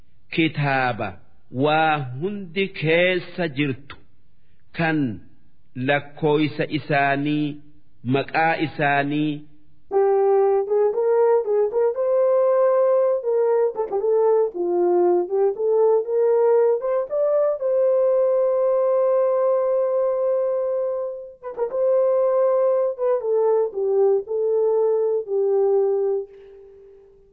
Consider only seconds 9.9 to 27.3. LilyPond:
\new Staff \with { instrumentName = "horn" } { \time 4/4 \tempo 4 = 117 g'4. gis'8 ais'4 gis'8 ais'8 | c''2~ c''8 ais'4 a'16 g'16 | a'4 f'4. g'8 a'4 | ais'4. c''8 d''4 c''4~ |
c''1~ | c''2~ c''8 b'16 ais'16 c''4~ | c''4. b'8 a'4 g'4 | a'2 g'2 | }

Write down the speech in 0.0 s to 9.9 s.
كتابا وهند كيس جرت كان لكويس إساني مكا إساني